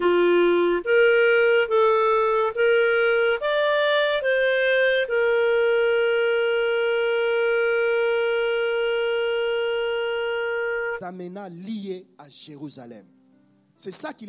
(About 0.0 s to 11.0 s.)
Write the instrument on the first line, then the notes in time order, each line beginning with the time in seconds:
clarinet
0.00 F4
0.84 A#4
1.68 A4
2.55 A#4
3.40 D5
4.22 C5
5.07 A#4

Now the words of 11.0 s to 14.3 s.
amena liés à Jérusalem. C'est ça qu'il